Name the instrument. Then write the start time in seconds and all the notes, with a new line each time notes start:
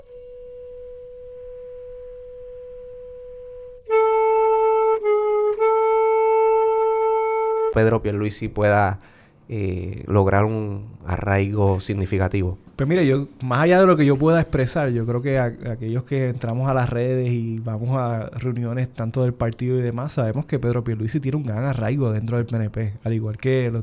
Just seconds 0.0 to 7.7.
saxophone
0.00 B4
3.87 A4
4.99 G#4
5.56 A4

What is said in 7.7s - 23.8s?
Pedro Pierluisi pueda eh, lograr un arraigo significativo? Pues mire, yo, más allá de lo que yo pueda expresar, yo creo que aquellos que entramos a las redes y vamos a reuniones tanto del partido y demás, sabemos que Pedro Pierluisi tiene un gran arraigo dentro del PNP, al igual que lo